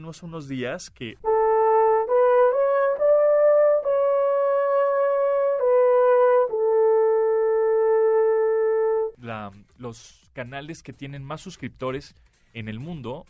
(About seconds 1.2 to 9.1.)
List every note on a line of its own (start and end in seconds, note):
1.24 2.08 A4
2.08 2.52 B4
2.52 2.96 C#5
2.98 3.83 D5
3.83 5.59 C#5
5.59 6.47 B4
6.49 9.14 A4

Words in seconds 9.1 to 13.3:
la, los canales que tienen más suscriptores en el mundo,